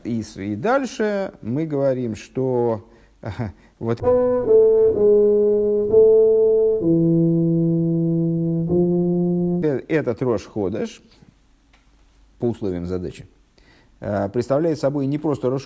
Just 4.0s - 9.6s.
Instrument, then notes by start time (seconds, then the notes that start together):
tuba
4.03 B3
4.46 A3
4.95 G#3
5.90 A3
6.80 E3
8.69 F3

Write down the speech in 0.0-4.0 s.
и, и дальше мы говорим, что вот